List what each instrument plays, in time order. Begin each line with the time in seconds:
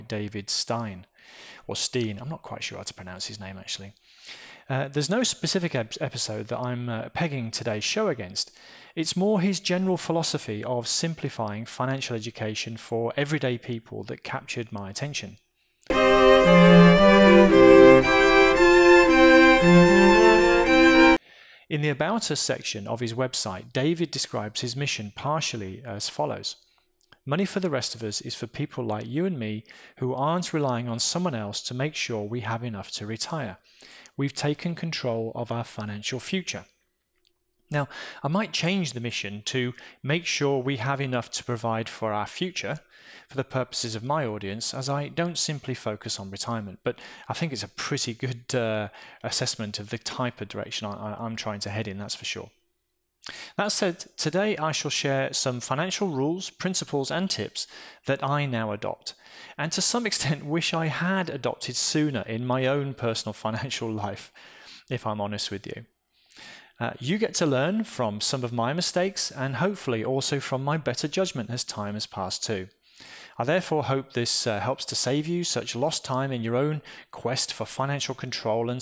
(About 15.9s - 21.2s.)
15.90 cello C4, viola G4, violin C5 D#5
16.44 cello F3, viola G#4, violin D5
16.97 cello G3, viola G4, violin B4
17.25 viola F4
17.47 cello C3, viola E4, violin G4 C5
18.01 cello E4, viola G4, violin C5 G5
18.55 viola F4, cello F4, violin A5
19.05 cello C4, viola E4, violin G5
19.60 cello F3, viola F4, violin A5
19.88 cello G3
20.13 cello A3
20.39 cello A#3
20.65 cello C4, viola E4, violin G5
20.92 violin A#4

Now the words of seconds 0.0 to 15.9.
David Stein, or Steen. I'm not quite sure how to pronounce his name actually. Uh, there's no specific ep- episode that I'm uh, pegging today's show against. It's more his general philosophy of simplifying financial education for everyday people that captured my attention.